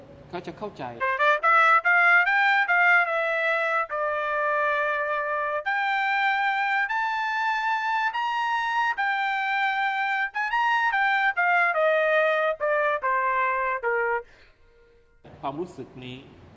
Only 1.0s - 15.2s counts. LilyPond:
\new Staff \with { instrumentName = "trumpet" } { \time 4/4 \tempo 4 = 145 c''8 d''8 e''4 f''4 g''4 | f''4 e''2 d''4~ | d''2.~ d''16 g''8.~ | g''2~ g''16 a''4.~ a''16~ |
a''4~ a''16 ais''2 g''8.~ | g''2~ g''8 gis''8 ais''4 | g''4 f''4 dis''2 | d''4 c''2 ais'4 | }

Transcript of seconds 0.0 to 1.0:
เขาจะเข้าใจ